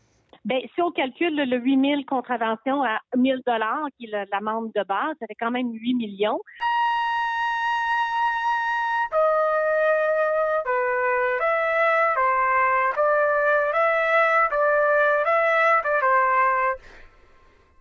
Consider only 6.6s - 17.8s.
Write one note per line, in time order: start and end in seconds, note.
6.60 9.10 A#5
9.11 10.65 D#5
10.65 11.39 B4
11.39 12.16 E5
12.16 12.93 C5
12.96 13.73 D5
13.73 14.50 E5
14.51 15.24 D5
15.24 15.82 E5
15.83 16.02 D5
16.02 16.79 C5